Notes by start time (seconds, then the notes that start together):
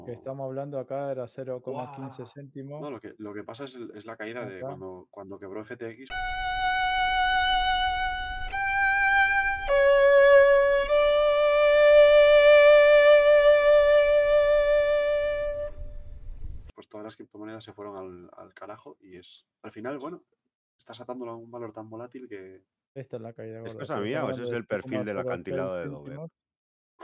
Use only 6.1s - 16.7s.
6.10 F#5
8.51 G5
9.68 C#5
10.88 D5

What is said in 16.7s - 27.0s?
pues todas las criptomonedas se fueron al, al carajo y es. Al final, bueno, estás atándolo a un valor tan volátil que. Esta es la caída ¿Es mía estamos o ese es el perfil del 0,03 acantilado de Dover?